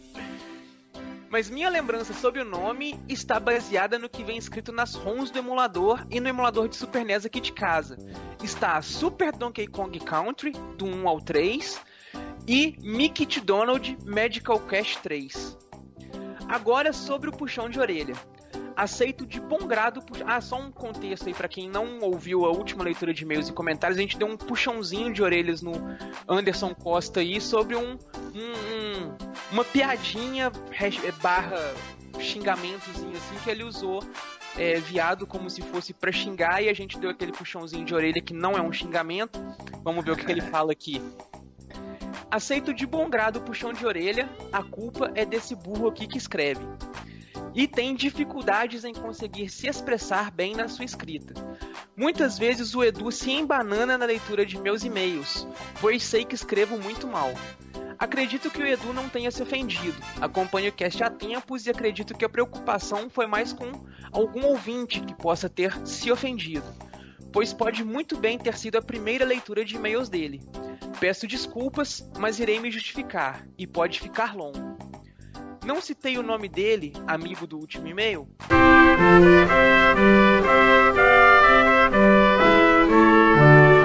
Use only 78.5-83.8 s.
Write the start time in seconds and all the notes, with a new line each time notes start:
78.50 C4 E4 G4 C5
78.97 F3 F4 A4
79.20 B4 D5
79.46 C4 G4 C5 E5
79.94 G3 B4 D5
80.42 C4 C5 E5
80.95 B3 D5 F5
81.42 C4 E5
81.65 C5
81.90 G3 B4 D5
82.37 G#3 E4 E5
82.87 A3 A4 C#5
83.35 D3 F#4 D5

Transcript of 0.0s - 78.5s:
Mas minha lembrança sobre o nome está baseada no que vem escrito nas ROMs do emulador e no emulador de Super NES aqui de casa. Está Super Donkey Kong Country, do 1 ao 3, e Mickey Donald Medical Cash 3. Agora sobre o puxão de orelha. Aceito de bom grado. Pux... Ah, só um contexto aí pra quem não ouviu a última leitura de e-mails e comentários. A gente deu um puxãozinho de orelhas no Anderson Costa aí sobre um, um- um- uma piadinha é, barra xingamentozinho assim que ele usou é, viado como se fosse pra xingar e a gente deu aquele puxãozinho de orelha que não é um xingamento. Vamos ver o que, que ele fala aqui. Aceito de bom grado o puxão de orelha, a culpa é desse burro aqui que escreve. E tem dificuldades em conseguir se expressar bem na sua escrita. Muitas vezes o Edu se embanana na leitura de meus e-mails, pois sei que escrevo muito mal. Acredito que o Edu não tenha se ofendido. Acompanho o cast há tempos e acredito que a preocupação foi mais com algum ouvinte que possa ter se ofendido, pois pode muito bem ter sido a primeira leitura de e-mails dele. Peço desculpas, mas irei me justificar e pode ficar longo. Não citei o nome dele, amigo do último e-mail,